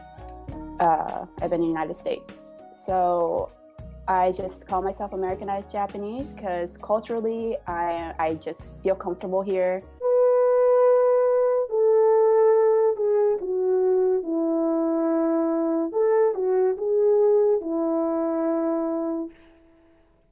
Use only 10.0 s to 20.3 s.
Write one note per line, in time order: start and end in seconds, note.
10.00 11.69 B4
11.69 12.96 A4
12.96 13.38 G#4
13.41 14.23 F#4
14.23 15.92 E4
15.92 16.34 A4
16.34 16.76 F#4
16.77 17.61 G#4
17.61 19.30 E4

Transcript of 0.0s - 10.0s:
uh, I've been in the United States. So I just call myself Americanized Japanese because culturally, I, I just feel comfortable here